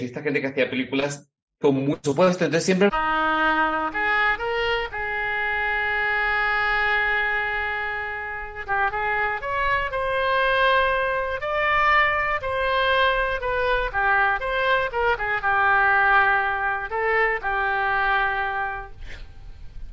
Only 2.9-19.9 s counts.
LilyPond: \new Staff \with { instrumentName = "oboe" } { \time 4/4 \tempo 4 = 120 dis'2 gis'4 ais'4 | gis'1~ | gis'2.~ gis'8 g'8 | gis'4 cis''4 c''2~ |
c''4 d''2 c''4~ | c''4 b'4 g'4 c''4 | ais'8 gis'8 g'2. | a'4 g'2. | }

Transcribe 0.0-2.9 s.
y esta gente que hacía películas con mucho supuesto. Entonces siempre